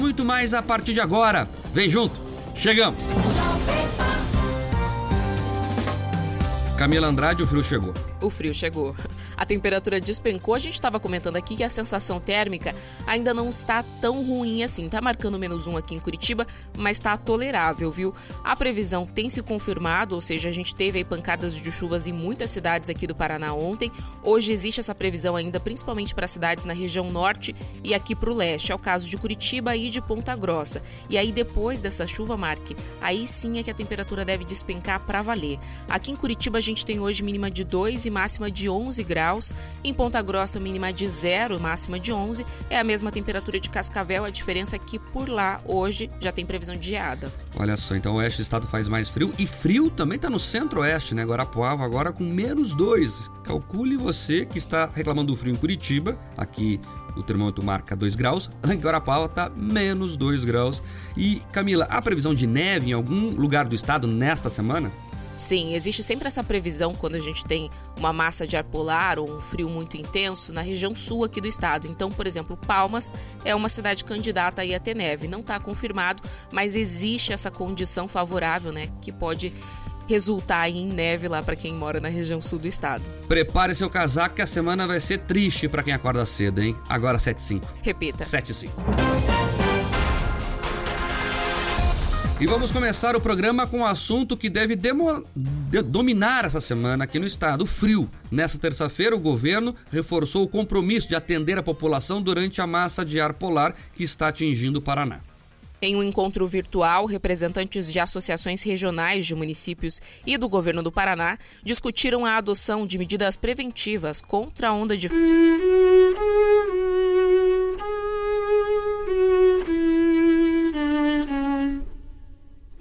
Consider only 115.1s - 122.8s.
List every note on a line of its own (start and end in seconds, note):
115.10 115.59 E4
115.59 116.13 F#4
116.16 116.67 G#4
116.67 117.74 F#4
117.79 119.07 G#4
119.07 119.60 F#4
119.67 120.73 E4
120.73 121.26 D4
121.27 121.80 C#4